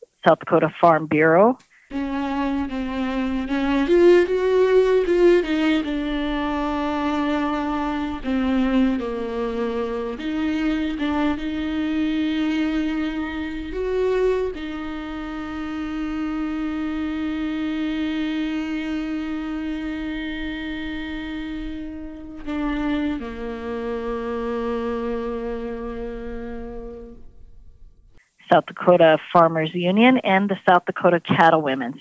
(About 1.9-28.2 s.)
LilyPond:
\new Staff \with { instrumentName = "viola" } { \time 4/4 \tempo 4 = 76 cis'4 c'4 cis'8 f'8 fis'4 | f'8 dis'8 d'2. | c'4 ais4. dis'4 d'8 | dis'2. fis'4 |
dis'1~ | dis'1~ | dis'2 d'4 ais4~ | ais1 | }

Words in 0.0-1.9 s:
South Dakota Farm Bureau,